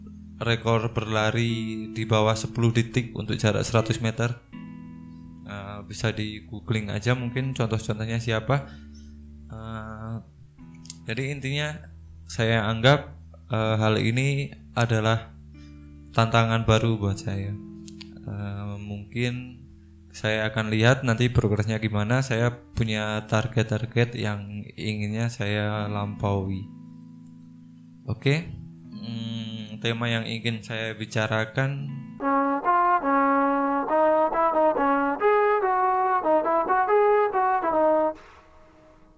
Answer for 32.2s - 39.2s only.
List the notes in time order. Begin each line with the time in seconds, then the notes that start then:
32.20 C#4
32.64 F4
33.01 C#4
33.89 D#4
34.33 E4
34.53 D#4
34.76 C#4
35.19 G#4
35.61 F#4
36.23 D#4
36.44 E4
36.68 F#4
36.87 G#4
37.32 F#4
37.62 E4
37.72 D#4